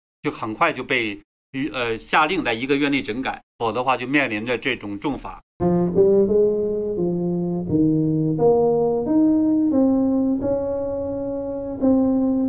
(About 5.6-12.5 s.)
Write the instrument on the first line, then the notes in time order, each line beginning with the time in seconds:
tuba
5.60 F3
5.95 G3
6.27 G#3
6.96 F3
7.69 D#3
8.38 A#3
9.05 D#4
9.71 C4
10.41 C#4
11.80 C4